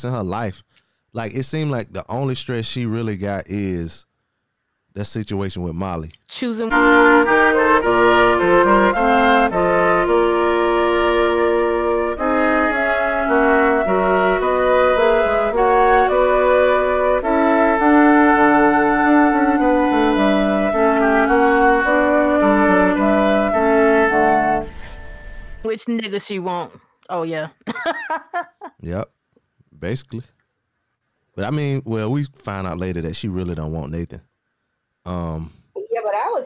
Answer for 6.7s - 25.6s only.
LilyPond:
<<
  \new Staff \with { instrumentName = "flute" } { \time 4/4 \tempo 4 = 107 ais'4. c''8 d''4 c''4 | f''4 dis''4 d''2~ | d''4.~ d''16 dis''4 e''4~ e''16~ | e''4.~ e''16 dis''4 e''4 fis''16~ |
fis''8. d''2 e''4 fis''16~ | fis''1 | e''2 fis''4 d''4~ | d''4 e''2 fis''4 | }
  \new Staff \with { instrumentName = "oboe" } { \time 4/4 f'4 g'8 a'8 ais'4 a'8 ais'8 | c''4 a'4 ais'2~ | ais'4.~ ais'16 gis'2 fis'16~ | fis'8. ais'4 b'2 cis''16~ |
cis''8. b'2 a'4~ a'16~ | a'2. b'4~ | b'4 a'8 g'8 fis'2 | a'4 b'4 a'2 | }
  \new Staff \with { instrumentName = "clarinet" } { \time 4/4 d'4 dis'4 f'2 | c'4 f'2.~ | f'4.~ f'16 dis'4 cis'4~ cis'16~ | cis'8. fis'2 gis'4 fis'16~ |
fis'2~ fis'8. e'4 d'16~ | d'1~ | d'4 cis'2 d'4~ | d'2 cis'4 a4 | }
  \new Staff \with { instrumentName = "bassoon" } { \time 4/4 ais4 dis4 ais,4 f8 g8 | a4 f4 ais2~ | ais4.~ ais16 c'4 cis'4 ais16~ | ais8. fis4 b4 ais8 gis8 ais16~ |
ais8. b2 cis'4 d'16~ | d'8. d4~ d16 d'8 cis'8 b8 a8 | g4 a4 ais4 b4 | g8 fis8 g4 a4 d4 | }
>>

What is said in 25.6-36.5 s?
which nigga she want. Oh yeah. Yep, basically. But I mean, well, we find out later that she really don't want Nathan. Um, Yeah, but I was